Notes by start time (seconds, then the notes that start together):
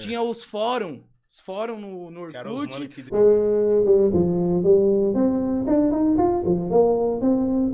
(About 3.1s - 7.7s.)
3.12 G#3
3.85 G3
4.13 F3
4.63 G3
5.14 C4
5.67 D4
5.91 D#4
6.17 F4
6.45 F3
6.70 A#3
7.21 C4